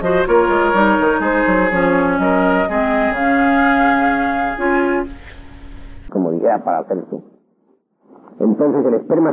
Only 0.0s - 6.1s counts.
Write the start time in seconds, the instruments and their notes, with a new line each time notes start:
0.00 bassoon F3, clarinet F#4, oboe C5, flute D#5
0.26 bassoon A#3, clarinet F4, oboe A#4, flute C#5
0.48 bassoon G#3
0.73 bassoon G3, clarinet D#4
0.99 bassoon D#3
1.19 bassoon G#3, oboe G#4, flute C5
1.46 bassoon F#3
1.70 bassoon F3, clarinet C#4, flute C#5
2.18 bassoon F#3, oboe A#4, flute D#5
2.68 bassoon G#3, clarinet C4, oboe G#4
3.10 bassoon C#3, flute F5
3.19 clarinet C#4
4.57 bassoon C#4, clarinet F4, flute G#5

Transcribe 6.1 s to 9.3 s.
como dijera para hacer entonces el esperma